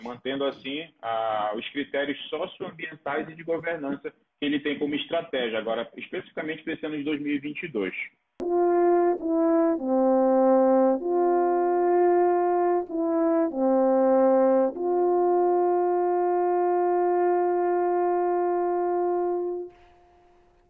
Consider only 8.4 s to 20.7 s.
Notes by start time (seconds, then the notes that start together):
8.40 F4
9.20 E4
9.78 C4
11.00 F4
12.89 E4
13.50 C4
14.75 F4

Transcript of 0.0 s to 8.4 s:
mantendo assim ah, os critérios socioambientais e de governança que ele tem como estratégia, agora especificamente para esse ano de 2022.